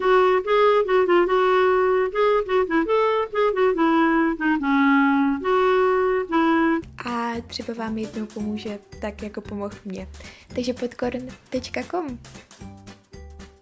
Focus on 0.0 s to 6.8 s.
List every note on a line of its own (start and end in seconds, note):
0.00 0.43 F#4
0.44 0.85 G#4
0.85 1.06 F#4
1.06 1.26 F4
1.26 2.11 F#4
2.12 2.44 G#4
2.45 2.66 F#4
2.67 2.85 E4
2.85 3.28 A4
3.32 3.53 G#4
3.53 3.74 F#4
3.74 4.36 E4
4.36 4.58 D#4
4.59 5.40 C#4
5.40 6.25 F#4
6.28 6.81 E4